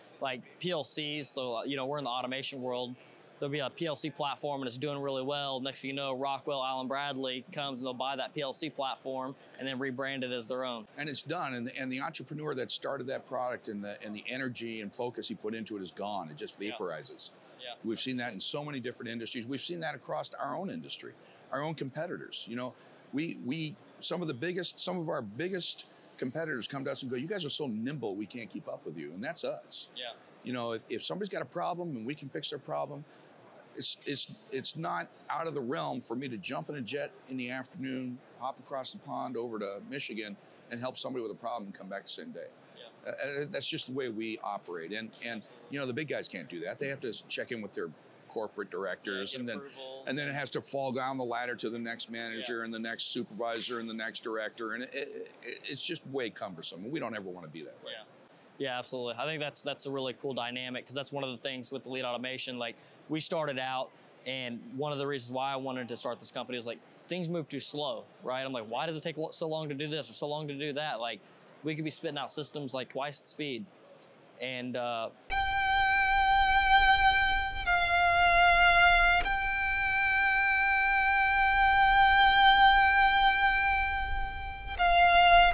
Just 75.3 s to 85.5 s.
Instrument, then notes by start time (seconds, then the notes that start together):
violin
75.30 G5
77.65 F5
79.24 G5
84.78 F5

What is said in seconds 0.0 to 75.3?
like PLCs. So, you know, we're in the automation world. There'll be a PLC platform and it's doing really well. Next thing you know, Rockwell Allen Bradley comes and they'll buy that PLC platform and then rebrand it as their own. And it's done. And the, and the entrepreneur that started that product and the, and the energy and focus he put into it is gone. It just vaporizes. Yeah. yeah. We've seen that in so many different industries. We've seen that across our own industry, our own competitors. You know, we we some of the biggest, some of our biggest competitors come to us and go, "You guys are so nimble, we can't keep up with you," and that's us. Yeah. You know, if, if somebody's got a problem and we can fix their problem, it's it's it's not out of the realm for me to jump in a jet in the afternoon, hop across the pond over to Michigan, and help somebody with a problem and come back the same day. Yeah. Uh, uh that's just the way we operate, and and you know the big guys can't do that. They have to check in with their corporate directors, yeah, and then and then it has to fall down the ladder to the next manager yeah. and the next supervisor and the next director, and it, it, it's just way cumbersome. We don't ever want to be that way. Yeah. Yeah, absolutely. I think that's that's a really cool dynamic because that's one of the things with Elite Automation. Like we started out, and one of the reasons why I wanted to start this company is like things move too slow, right? I'm like, why does it take so long to do this or so long to do that? Like we could be spitting out systems like twice the speed, and uh,